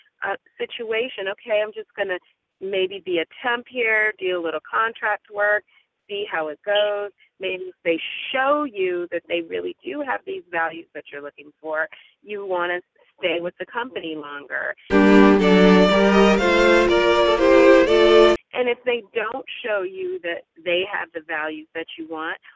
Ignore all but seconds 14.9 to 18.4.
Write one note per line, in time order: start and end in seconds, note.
14.90 15.39 G3
14.90 15.39 A#3
14.90 15.38 D4
14.90 15.39 G4
15.38 15.88 F#3
15.38 15.89 D4
15.38 15.87 A4
15.38 16.12 D5
15.89 16.38 G3
15.89 16.40 G4
15.89 16.39 A#4
16.12 16.37 D#5
16.37 16.87 A3
16.37 17.38 F4
16.37 16.88 C5
16.37 16.86 F5
16.88 17.86 A#3
16.88 17.25 A#4
16.88 17.38 D5
17.26 17.38 A4
17.38 17.87 E4
17.38 17.86 G4
17.38 17.86 C5
17.86 18.35 A3
17.86 18.36 F4
17.86 18.36 A4
17.86 18.35 D5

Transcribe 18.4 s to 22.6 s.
And if they don't show you that they have the values that you want,